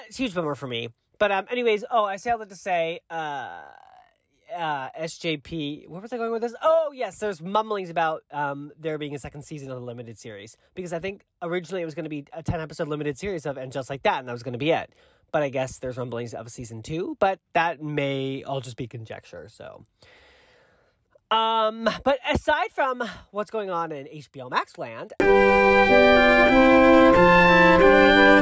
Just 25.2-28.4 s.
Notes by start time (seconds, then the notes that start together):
25.20 G3 G4 B4 G5
25.88 B3 D5
26.15 F4
26.49 C4 E4 C5
27.14 F3 F4 A5
27.48 E4
27.77 G3 D4 G5
28.13 B4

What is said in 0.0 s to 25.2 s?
it's huge bummer for me. But um, anyways, oh, I say all that to say, uh, uh, SJP. Where was I going with this? Oh, yes, there's mumblings about um, there being a second season of the limited series because I think originally it was going to be a ten episode limited series of and just like that, and that was going to be it. But I guess there's rumblings of a season two, but that may all just be conjecture. So, um, but aside from what's going on in HBO Max land,